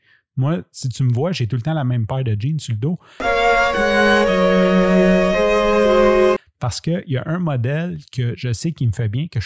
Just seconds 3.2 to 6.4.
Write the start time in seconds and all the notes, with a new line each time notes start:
3.20 A#3 A#4 C#5 F5
3.73 G#3 F#5
4.26 F#3 D#5
5.33 G#3 G#4 C5
5.84 F#4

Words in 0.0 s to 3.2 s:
Moi, si tu me vois, j'ai tout le temps la même paire de jeans sur le dos